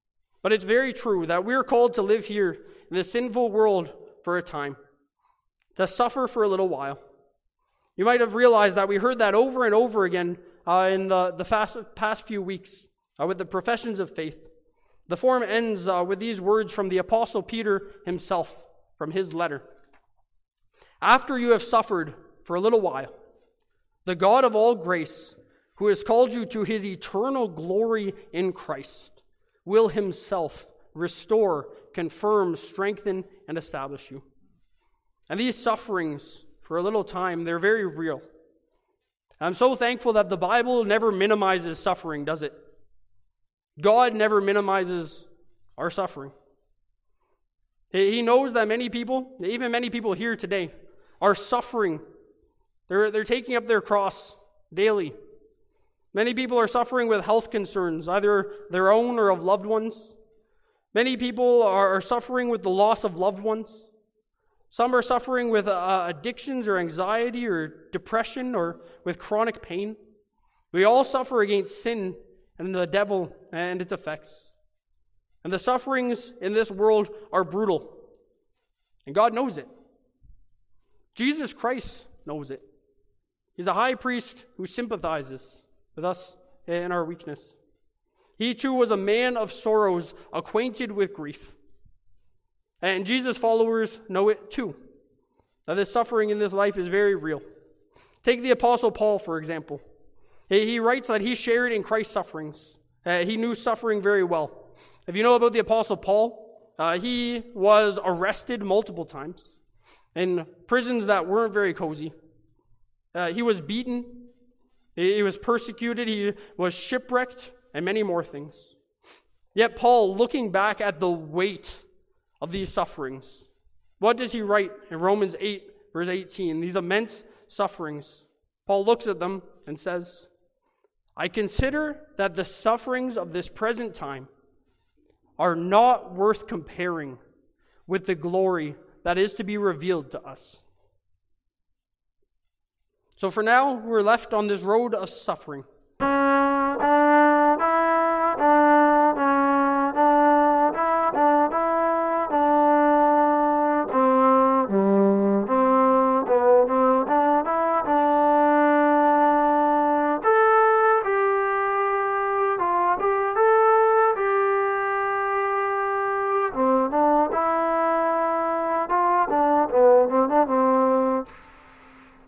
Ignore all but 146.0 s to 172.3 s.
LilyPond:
\new Staff \with { instrumentName = "trombone" } { \time 4/4 \tempo 4 = 76 cis'4 d'4 e'4 d'4 | cis'4 d'4 e'8 d'8 e'4 | d'2 c'4 g4 | c'4 b8 c'8 d'8 e'8 d'4~ |
d'2 a'4 g'4~ | g'4 f'8 g'8 a'4 g'4~ | g'2 c'8 d'8 e'4~ | e'4 f'8 d'8 b8 c'16 d'16 c'4 | }